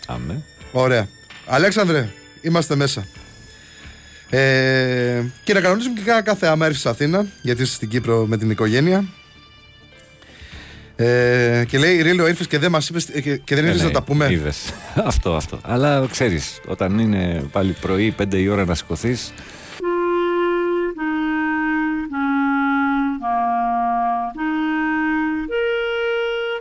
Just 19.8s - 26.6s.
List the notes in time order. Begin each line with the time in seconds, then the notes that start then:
19.80 F4
20.94 D#4
22.08 C#4
23.19 A#3
24.34 D#4
25.48 A#4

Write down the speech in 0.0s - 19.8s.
Αμέ. Ωραία. Αλέξανδρε, είμαστε μέσα. Ε, και να κανονίσουμε και κάνα κάθε άμα έρθεις στην Αθήνα, γιατί είσαι στην Κύπρο με την οικογένεια. Ε, και λέει, Ρίλο, ήρθες και δεν μας είπες και, και δεν ήρθες να τα πούμε. Ε, ναι, Είδες. αυτό, αυτό. Αλλά ξέρεις, όταν είναι πάλι πρωί, 5 η ώρα να σηκωθείς,